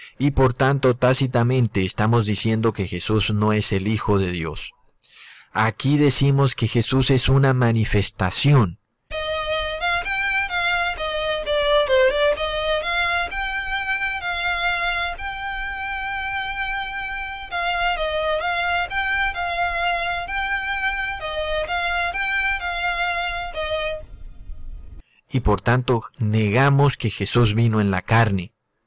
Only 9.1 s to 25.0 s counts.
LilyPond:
\new Staff \with { instrumentName = "violin" } { \time 4/4 \tempo 4 = 129 dis''4. f''8 g''4 f''4 | dis''4 d''4 c''8 d''8 dis''4 | f''4 g''2 f''4~ | f''4 g''2.~ |
g''2 f''4 dis''4 | f''4 g''4 f''2 | g''2 dis''4 f''4 | g''4 f''2 dis''4 | }